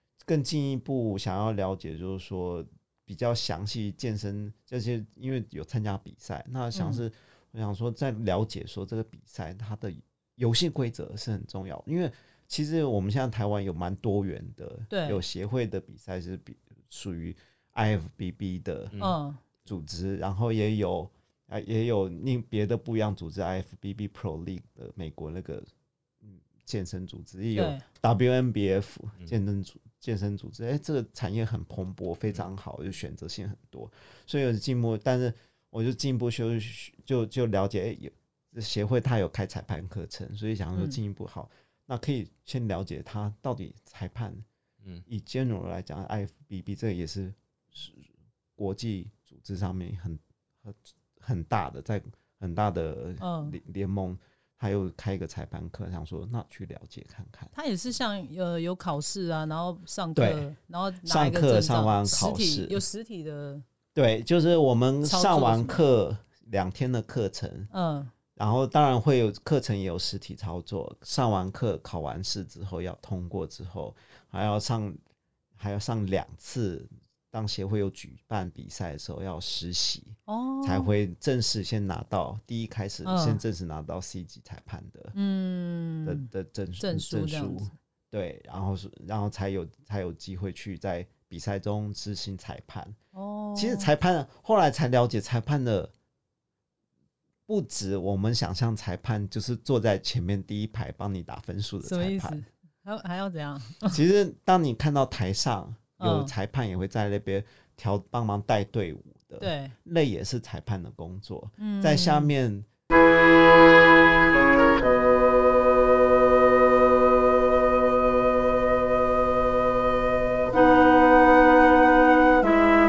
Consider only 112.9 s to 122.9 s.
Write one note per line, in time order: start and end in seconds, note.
112.90 114.32 E3
112.90 114.79 E4
112.90 114.57 G#4
112.90 114.32 B4
114.32 114.80 C#3
114.32 114.80 C#5
114.57 114.80 A#4
114.79 120.52 B2
114.79 120.50 F#4
114.79 122.89 B4
114.79 120.52 D#5
120.52 122.42 B3
120.52 122.43 D#4
120.52 122.42 F#5
122.42 122.89 G#3
122.42 122.89 E4
122.42 122.89 E5